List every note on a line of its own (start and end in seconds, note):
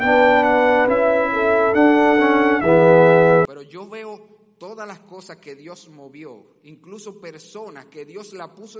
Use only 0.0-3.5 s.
0.00 0.87 B3
0.00 0.87 D4
0.00 1.31 B4
0.00 0.43 G5
0.43 0.87 F#5
0.87 1.74 C#4
0.87 1.73 E4
0.87 1.74 E5
1.32 2.62 A4
1.73 2.17 D4
1.73 2.61 D4
1.73 2.60 F#5
2.19 2.62 C#4
2.60 3.45 E3
2.60 3.45 B3
2.60 3.45 G#4
2.60 3.45 E5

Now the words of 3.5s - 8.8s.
Pero yo veo todas las cosas que Dios movió, incluso personas que Dios la puso